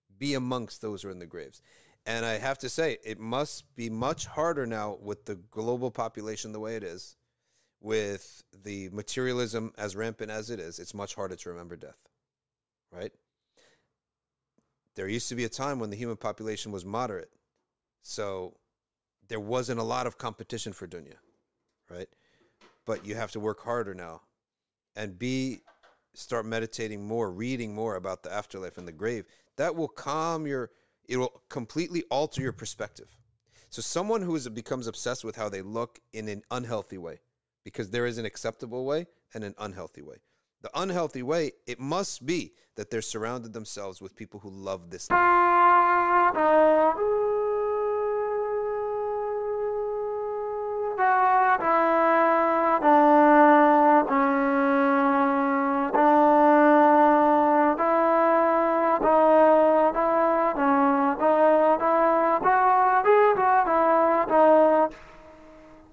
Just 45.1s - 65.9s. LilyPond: \new Staff \with { instrumentName = "trombone" } { \time 4/4 \tempo 4 = 97 f'2 dis'4 gis'4~ | gis'1~ | gis'4. fis'4 e'4.~ | e'8 d'2 cis'4.~ |
cis'4. d'2~ d'8~ | d'8 e'2 dis'4. | e'4 cis'4 dis'4 e'4 | fis'4 gis'8 fis'8 e'4 dis'4 | }